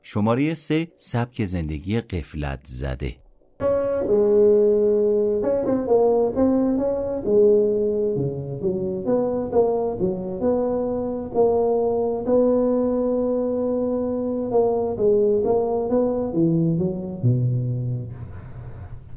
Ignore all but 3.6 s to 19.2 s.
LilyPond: \new Staff \with { instrumentName = "tuba" } { \time 4/4 \tempo 4 = 132 cis'4 gis2. | cis'8 c'8 ais4 c'4 cis'4 | gis2 cis4 fis4 | b4 ais4 fis4 b4~ |
b4 ais2 b4~ | b1 | ais4 gis4 ais4 b4 | e4 fis4 b,2 | }